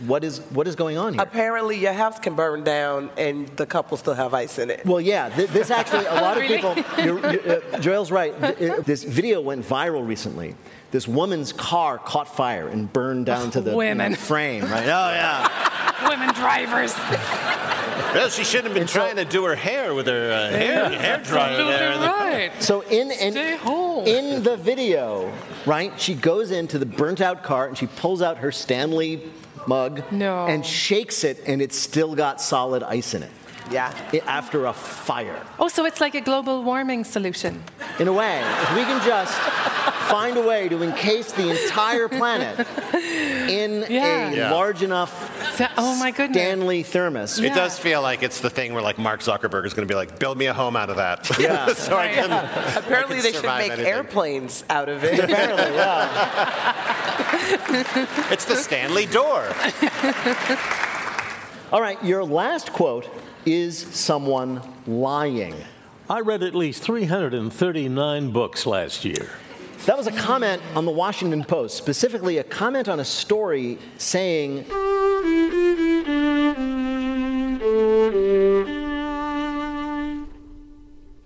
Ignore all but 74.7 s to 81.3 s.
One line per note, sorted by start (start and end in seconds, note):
74.70 75.23 G4
75.23 75.49 E4
75.51 75.76 F4
75.76 76.03 E4
76.05 76.54 D4
76.54 77.59 C4
77.60 78.11 A3
78.11 78.64 G3
78.66 80.24 D4